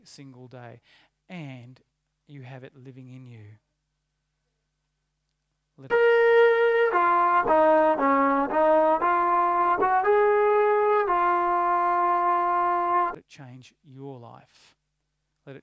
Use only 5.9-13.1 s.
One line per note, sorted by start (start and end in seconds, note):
5.90 6.92 A#4
6.92 7.44 F4
7.48 7.97 D#4
7.97 8.49 C#4
8.50 9.00 D#4
9.00 9.78 F4
9.80 10.04 F#4
10.04 11.07 G#4
11.07 13.14 F4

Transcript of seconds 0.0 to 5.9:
single day. And you have it living in you. Let